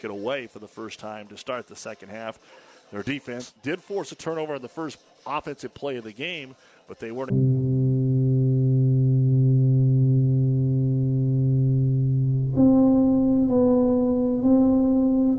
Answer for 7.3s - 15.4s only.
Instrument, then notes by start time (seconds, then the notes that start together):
tuba
7.30 C3
12.56 C4
13.48 B3
14.42 C4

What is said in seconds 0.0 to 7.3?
it away for the first time to start the second half. Their defense did force a turnover on the first offensive play of the game, but they weren't